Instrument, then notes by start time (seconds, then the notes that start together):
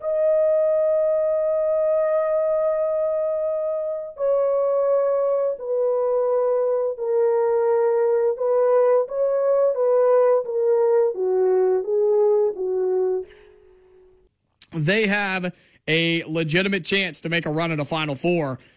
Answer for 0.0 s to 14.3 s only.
horn
0.00 D#5
4.16 C#5
5.59 B4
6.97 A#4
8.37 B4
9.08 C#5
9.74 B4
10.44 A#4
11.14 F#4
11.83 G#4
12.55 F#4